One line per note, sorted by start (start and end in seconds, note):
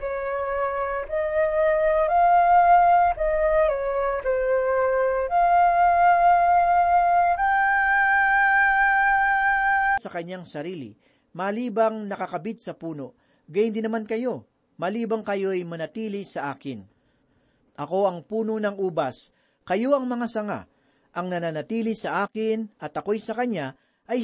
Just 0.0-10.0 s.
0.00 1.05 C#5
1.09 2.08 D#5
2.08 3.13 F5
3.16 3.68 D#5
3.68 4.21 C#5
4.23 5.28 C5
5.28 7.36 F5
7.36 9.98 G5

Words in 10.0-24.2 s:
sa kanyang sarili, malibang nakakabit sa puno, gayon din naman kayo, malibang kayo'y manatili sa akin. Ako ang puno ng ubas, kayo ang mga sanga, ang nananatili sa akin at ako'y sa kanya, ay